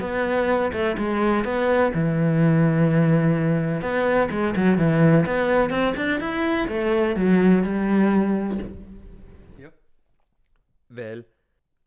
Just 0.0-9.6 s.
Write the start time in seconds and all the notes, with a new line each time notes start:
0.00 B3
0.72 A3
0.97 G#3
1.44 B3
1.94 E3
3.81 B3
4.30 G#3
4.56 F#3
4.77 E3
5.26 B3
5.70 C4
5.96 D4
6.20 E4
6.68 A3
7.16 F#3
7.63 G3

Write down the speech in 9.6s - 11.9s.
Ja. Weil